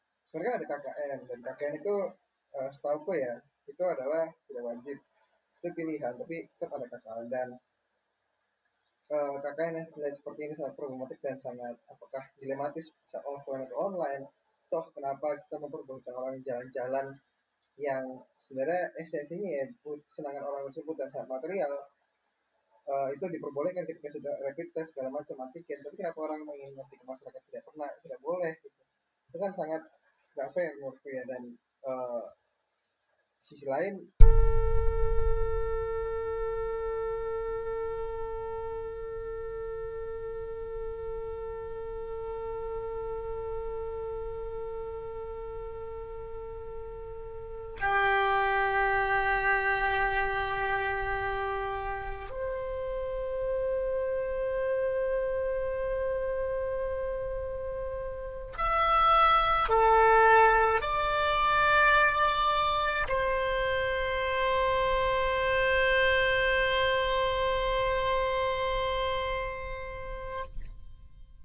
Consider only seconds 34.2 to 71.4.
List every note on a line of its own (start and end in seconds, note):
34.20 47.77 A4
47.80 52.29 G4
52.29 58.52 C5
58.57 59.69 E5
59.69 60.81 A4
60.81 63.07 D5
63.08 70.44 C5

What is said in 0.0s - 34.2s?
sebenarnya ada KKN dan KKN itu uh, setahu ya itu adalah tidak wajib. Itu pilihan tapi tetap ada KKN dan KKN yang terlihat seperti ini sangat problematik dan sangat apakah dilematis offline atau online? Toh kenapa kita memperbolehkan orang jalan-jalan yang sebenarnya esensinya ya kesenangan orang tersebut dan sangat material? Uh, itu diperbolehkan ketika sudah rapid test segala macam antigen. Tapi kenapa orang ngerti ke masyarakat tidak pernah? Tidak boleh gitu. Itu kan sangat nggak fair menurutku ya. Dan uh, sisi lain